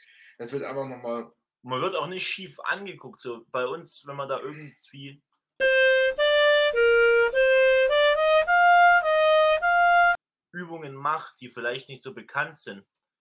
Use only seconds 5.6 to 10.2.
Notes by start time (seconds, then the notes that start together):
5.60 C5
6.17 D5
6.73 A#4
7.32 C5
7.89 D5
8.15 D#5
8.46 F5
9.02 D#5
9.60 F5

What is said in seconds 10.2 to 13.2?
Übungen macht, die vielleicht nicht so bekannt sind,